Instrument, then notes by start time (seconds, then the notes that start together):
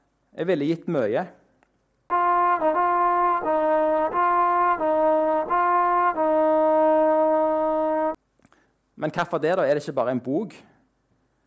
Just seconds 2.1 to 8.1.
trombone
2.10 F4
2.60 D#4
2.74 F4
3.44 D#4
4.11 F4
4.78 D#4
5.49 F4
6.15 D#4